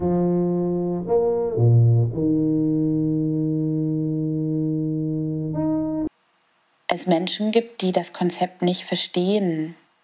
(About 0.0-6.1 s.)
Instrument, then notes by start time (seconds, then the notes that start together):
tuba
0.00 F3
1.06 A#3
1.56 A#2
2.13 D#3
5.53 D#4